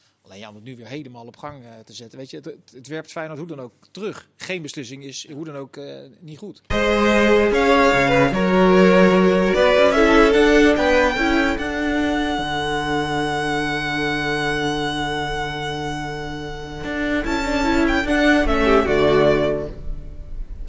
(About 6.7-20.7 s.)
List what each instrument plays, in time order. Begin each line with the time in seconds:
6.70 cello G#3, viola G#4, violin C5 D#5
7.51 cello C#4, violin C#5 F5
7.92 cello C#3
8.08 violin B4
8.31 cello F#3, viola F#4, violin A#4 C#5
9.53 cello B3, violin B4 D5
9.77 cello C#4
9.91 viola E4, violin A4 E5
10.32 viola D4, cello D4, violin F#5
10.76 cello B3, violin B4 G5
11.13 cello C#4, viola E4, violin A4
11.58 cello D4, viola D4, violin F#5
12.38 cello D3
16.83 cello D4
17.22 cello C#4, viola E4, violin A5
17.44 viola D4
17.63 viola E4
17.87 violin G5
18.03 cello D4, viola D4, violin F#5
18.44 cello A3, viola C#4, violin E5
18.65 violin G4
18.85 cello D3, viola A3, violin F#4 D5